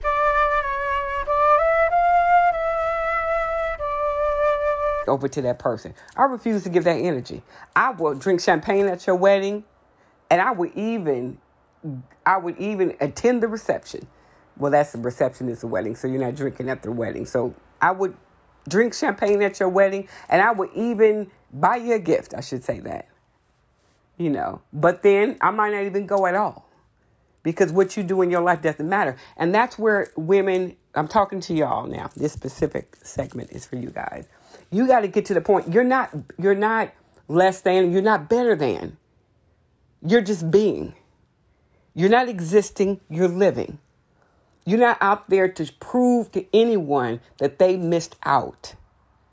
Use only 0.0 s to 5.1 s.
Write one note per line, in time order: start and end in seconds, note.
0.03 0.62 D5
0.62 1.25 C#5
1.26 1.58 D5
1.58 1.89 E5
1.89 2.51 F5
2.51 3.78 E5
3.78 5.04 D5